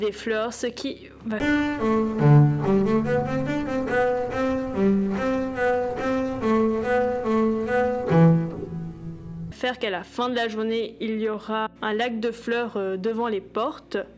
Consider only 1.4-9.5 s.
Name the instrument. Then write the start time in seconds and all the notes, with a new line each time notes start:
double bass
1.40 D4
1.79 A3
2.19 D3
2.64 G3
2.85 A3
3.04 B3
3.25 C4
3.46 D4
3.66 C4
3.89 B3
4.32 C4
4.74 G3
5.17 C4
5.55 B3
5.99 C4
6.41 A3
6.83 B3
7.24 A3
7.66 B3
8.10 E3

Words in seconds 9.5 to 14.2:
faire qu'à la fin de la journée, il y aura un lac de fleurs euh, devant les portes.